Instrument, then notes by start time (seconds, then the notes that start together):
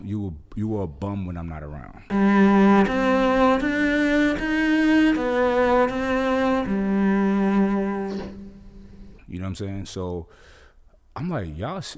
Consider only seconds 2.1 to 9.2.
cello
2.10 G3
2.87 C4
3.60 D4
4.39 D#4
5.15 B3
5.89 C4
6.66 G3